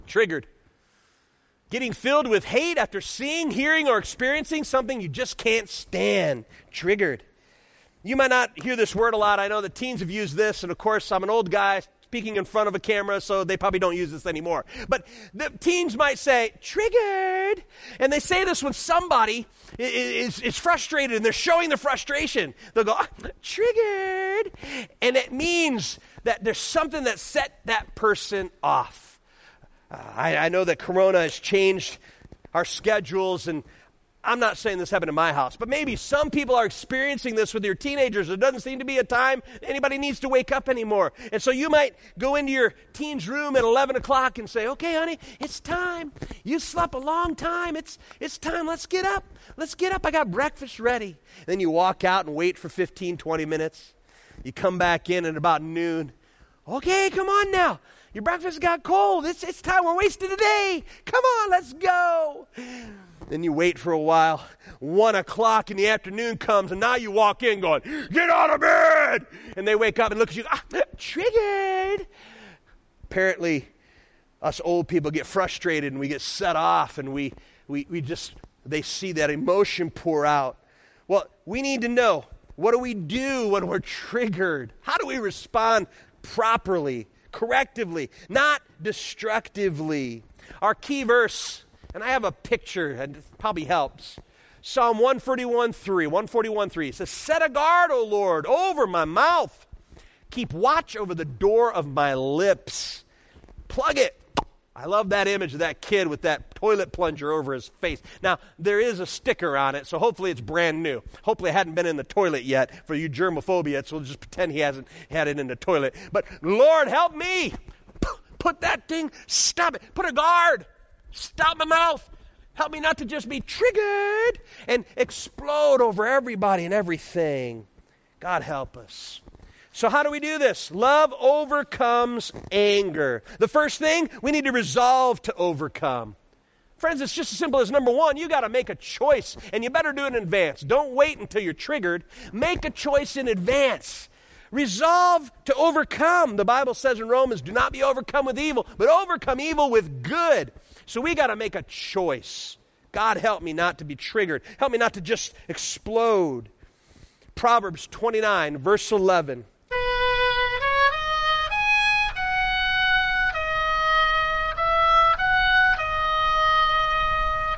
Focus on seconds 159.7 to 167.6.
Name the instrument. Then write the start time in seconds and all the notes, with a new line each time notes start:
oboe
159.71 B4
160.60 C#5
160.90 D#5
161.50 G#5
162.15 F#5
163.33 D#5
164.56 E5
165.18 F#5
165.77 D#5